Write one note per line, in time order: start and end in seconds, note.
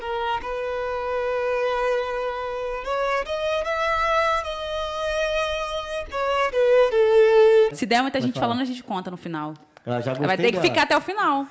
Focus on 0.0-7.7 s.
0.00 0.41 A#4
0.41 2.84 B4
2.84 3.25 C#5
3.25 3.64 D#5
3.64 4.43 E5
4.43 6.05 D#5
6.11 6.51 C#5
6.52 6.91 B4
6.91 7.71 A4